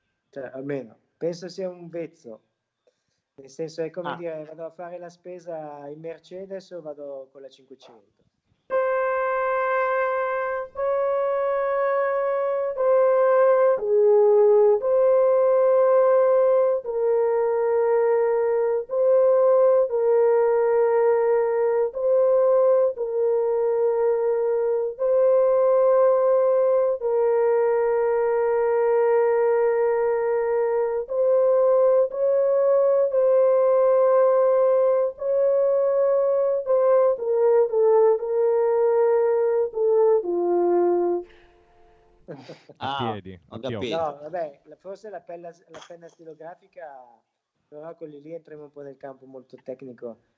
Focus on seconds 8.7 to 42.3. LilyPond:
\new Staff \with { instrumentName = "horn" } { \time 4/4 \tempo 4 = 59 c''2 cis''2 | c''4 gis'4 c''2 | ais'2 c''4 ais'4~ | ais'4 c''4 ais'2 |
c''2 ais'2~ | ais'2 c''4 cis''4 | c''2 cis''4. c''8 | ais'8 a'8 ais'4. a'8 f'4 | }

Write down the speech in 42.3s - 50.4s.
Ah, a piedi, ho capito. No, vabbè, forse la penna, la penna stilografica, però con lì entriamo un po' nel campo molto tecnico,